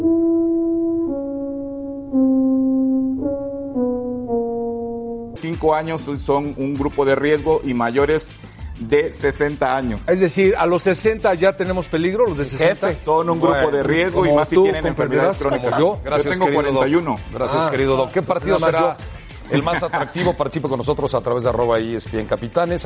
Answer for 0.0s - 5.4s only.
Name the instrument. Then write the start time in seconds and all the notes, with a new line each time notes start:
tuba
0.00 E4
1.06 C#4
2.11 C4
3.21 C#4
3.74 B3
4.27 A#3